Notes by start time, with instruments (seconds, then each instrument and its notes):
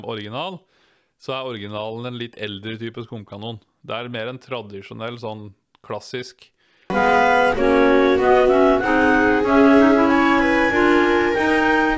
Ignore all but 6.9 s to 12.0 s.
6.90 double bass G#3, clarinet B3 F5, viola B4
7.55 double bass A#3, clarinet C#4 C#5, viola F#4
8.18 double bass B3, clarinet B3 D#5
8.48 clarinet C#4 E5
8.79 double bass C4, clarinet D#4 F#5, viola G#4
9.43 double bass C#4, clarinet C#4 E5
9.77 clarinet D#4
9.95 clarinet E4
10.08 viola C#5, clarinet G#5
10.40 viola B4
10.70 double bass D4, clarinet F4, viola A#4
11.34 clarinet D#4 G5, double bass D#4